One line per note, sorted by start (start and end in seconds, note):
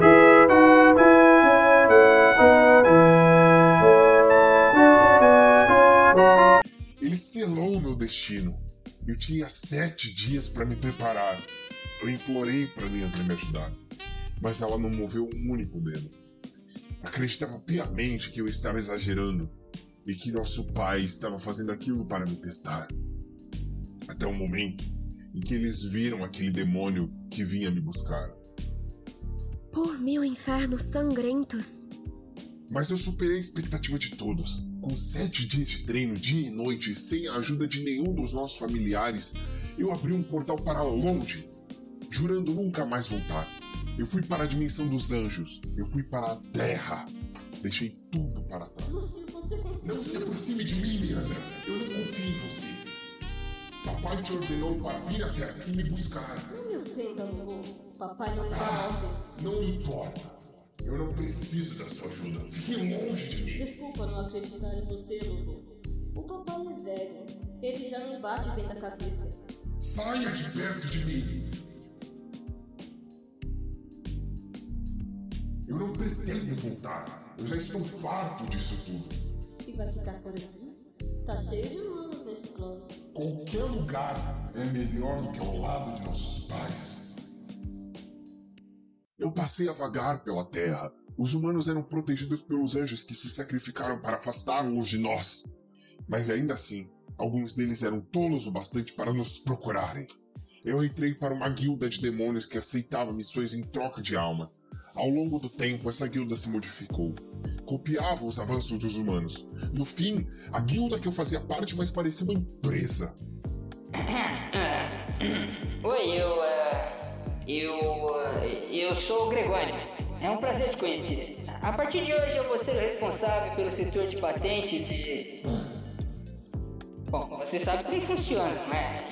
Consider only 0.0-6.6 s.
0.00 0.48 E4
0.00 0.48 G#4
0.00 1.43 B4
0.00 0.47 E5
0.48 0.96 D#4
0.48 0.95 F#4
0.48 0.95 F#5
0.95 2.36 E4
0.95 1.42 E4
0.95 1.89 G#5
1.42 1.88 C#4
1.42 2.37 C#5
1.88 2.35 A3
1.88 2.83 F#5
2.36 2.86 B3
2.36 2.83 D#4
2.36 3.79 B4
2.83 3.80 E3
2.83 4.74 E4
2.83 4.25 G#5
3.79 4.72 A3
3.79 4.73 C#5
4.29 5.21 A5
4.72 4.96 D4
4.72 5.68 F#4
4.72 5.68 D5
5.00 5.19 C#4
5.19 5.67 B3
5.19 6.15 G#5
5.67 6.12 C#4
5.67 6.15 F4
5.67 6.62 C#5
6.12 6.60 F#3
6.12 6.37 F#4
6.12 6.62 A#5
6.37 6.61 F4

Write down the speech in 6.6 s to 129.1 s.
Ele selou o meu destino. Eu tinha sete dias para me preparar. Eu implorei para Leandra me ajudar, mas ela não moveu um único dedo. Acreditava piamente que eu estava exagerando e que nosso pai estava fazendo aquilo para me testar. Até o momento em que eles viram aquele demônio que vinha me buscar. Por mil infernos sangrentos. Mas eu superei a expectativa de todos. Com sete dias de treino, dia e noite, sem a ajuda de nenhum dos nossos familiares, eu abri um portal para longe, jurando nunca mais voltar. Eu fui para a dimensão dos anjos, eu fui para a terra. Deixei tudo para trás. Lúcio, você conseguiu. Não se aproxime de mim, Leandra. Eu não confio em você. Papai te ordenou para vir até aqui me buscar. Não me ofenda, Lulu. Papai não dá Ah, ordens. não importa. Eu não preciso da sua ajuda. Fique longe de mim. Desculpa não acreditar em você, Lulu. O papai é velho. Ele já não bate bem da cabeça. Saia de perto de mim. Eu não pretendo voltar. Eu já estou farto disso tudo. E vai ficar por aqui? Tá cheio de humanos nesse plano. Qualquer lugar é melhor do que ao lado de nossos pais. Eu passei a vagar pela terra. Os humanos eram protegidos pelos anjos que se sacrificaram para afastá-los de nós. Mas ainda assim, alguns deles eram tolos o bastante para nos procurarem. Eu entrei para uma guilda de demônios que aceitava missões em troca de alma. Ao longo do tempo, essa guilda se modificou. Copiava os avanços dos humanos. No fim, a guilda que eu fazia parte mais parecia uma empresa. Oi, eu. eh, eu. eh, eu sou o Gregório. É um prazer te conhecer. A partir de hoje eu vou ser o responsável pelo setor de patentes e. Bom, você sabe como funciona, não é?